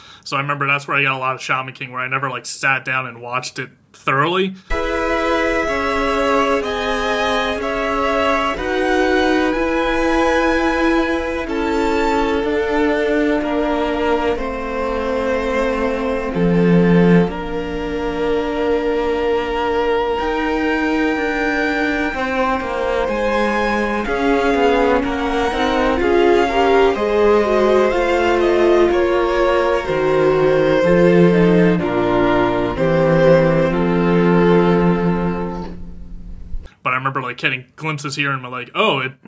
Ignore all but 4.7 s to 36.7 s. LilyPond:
<<
  \new Staff \with { instrumentName = "violin" } { \time 4/4 \tempo 4 = 62 e''2 gis''4 e''4 | fis''4 gis''2 a''4 | f''1~ | f''1 |
g''2. gis''4 | f''4 fis''4 f''4 dis''4 | f''8 dis''8 cis''4 c''2 | ais'4 c''4 a'2 | }
  \new Staff \with { instrumentName = "violin" } { \time 4/4 b'4 cis''4 dis''4 cis''4 | b'2. a'4~ | a'4 ais'4 c''2 | a'4 ais'2.~ |
ais'2 c''2 | gis'4 ais'4 gis'8 ais'8 c''4~ | c''4 ais'2 a'4 | f'4 g'4 f'2 | }
  \new Staff \with { instrumentName = "viola" } { \time 4/4 gis'1 | fis'4 e'2. | d'2 c'2~ | c'4 d'2. |
dis'1 | cis'4. dis'8 f'8 g'8 gis'8 fis'8 | f'2 fis'4 f'8 dis'8 | d'4 c'2. | }
  \new Staff \with { instrumentName = "cello" } { \time 4/4 e'4 cis'4 c'4 cis'4 | dis'4 e'2 cis'4 | d'4 ais4 a2 | f4 ais2. |
dis'4 d'4 c'8 ais8 gis4 | cis'8 b8 ais8 c'8 cis'4 gis4 | a4 ais4 dis4 f4 | ais,4 e4 f2 | }
>>